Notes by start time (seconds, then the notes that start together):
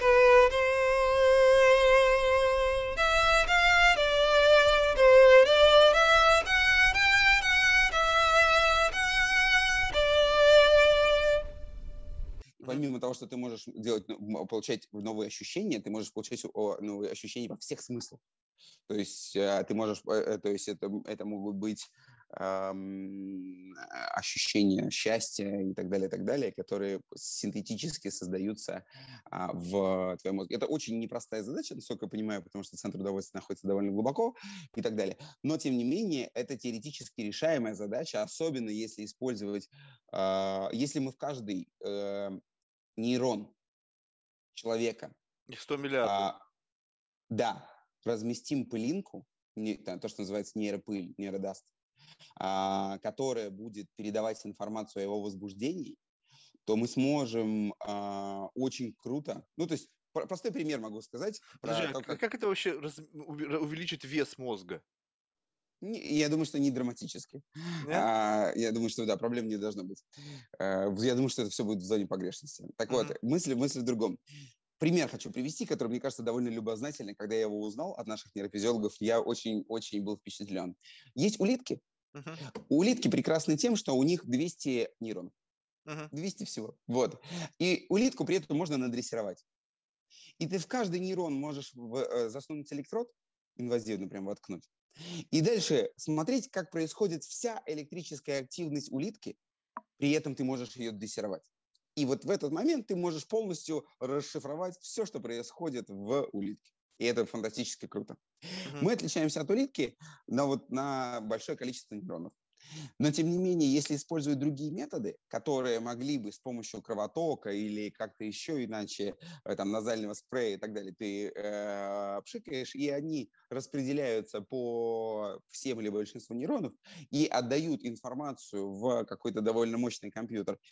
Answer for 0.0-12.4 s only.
0.00 B4
0.50 C5
2.96 E5
3.47 F5
3.96 D5
4.96 C5
5.45 D5
5.93 E5
6.46 F#5
6.94 G5
7.41 F#5
7.92 E5
8.92 F#5
9.93 D5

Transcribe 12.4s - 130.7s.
И помимо того, что ты можешь делать, ну, получать новые ощущения, ты можешь получать новые ощущения во всех смыслах. То есть э, ты можешь, э, э, то есть это, это могут быть эм, ощущения счастья и так далее, и так далее, которые синтетически создаются а, в твоем мозге. Это очень непростая задача, насколько я понимаю, потому что центр удовольствия находится довольно глубоко и так далее. Но, тем не менее, это теоретически решаемая задача, особенно если использовать, э, если мы в каждый э, нейрон человека их 100 миллиардов. а, да, разместим пылинку, не- то, что называется нейропыль, нейродаст, а, которая будет передавать информацию о его возбуждении, то мы сможем а, очень круто... Ну, то есть, про- простой пример могу сказать. Подожди, а то, как- как это вообще раз- увеличить вес мозга? Я думаю, что не драматически. Нет? А, я думаю, что да, проблем не должно быть. Э, Я думаю, что это все будет в зоне погрешности. Так вот, Мгм. мысль, мысль в другом. Пример хочу привести, который, мне кажется, довольно любознательный. Когда я его узнал от наших нейрофизиологов, я очень-очень был впечатлен. Есть улитки. Мгм, Улитки прекрасны тем, что у них 200 нейронов. мгм. 200 всего. Вот. И улитку при этом можно надрессировать. И ты в каждый нейрон можешь э, засунуть электрод, инвазивно прям воткнуть, и дальше смотреть, как происходит вся электрическая активность улитки, при этом ты можешь ее дрессировать. И вот в этот момент ты можешь полностью расшифровать все, что происходит в улитке. И это фантастически круто. Мгм. Мы отличаемся от улитки на, вот, на большое количество нейронов. Но, тем не менее, если использовать другие методы, которые могли бы с помощью кровотока или как-то еще иначе, э, там, назального спрея и так далее, ты э, пшикаешь, и они распределяются по всем или большинству нейронов и отдают информацию в какой-то довольно мощный компьютер